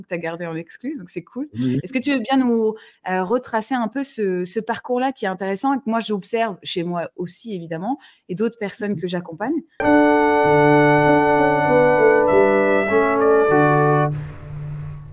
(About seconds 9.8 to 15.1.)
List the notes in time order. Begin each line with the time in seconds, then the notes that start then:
9.80 D4 A4 F#5
10.44 D3
11.06 D4
11.36 C#4
11.64 B3 B4
11.97 A3
12.26 G3 E5
12.89 A3 C#4 A4
13.19 D5
13.49 D3 F#4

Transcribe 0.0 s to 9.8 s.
que tu as gardé en exclu, donc c'est cool. Est-ce que tu veux bien nous euh, retracer un peu ce, ce parcours-là qui est intéressant et que moi j'observe chez moi aussi, évidemment, et d'autres personnes que j'accompagne?